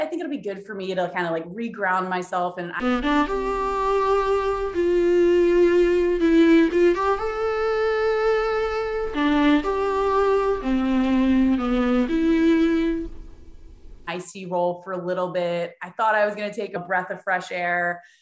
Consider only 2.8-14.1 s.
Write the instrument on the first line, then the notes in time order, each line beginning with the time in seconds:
viola
2.80 B3
3.03 D4
3.27 G4
4.74 F4
6.20 E4
6.72 F4
6.95 G4
7.18 A4
9.14 D4
9.63 G4
10.61 C4
11.58 B3
12.08 E4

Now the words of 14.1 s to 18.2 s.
ic role for a little bit. I thought i was going to take a breath of fresh air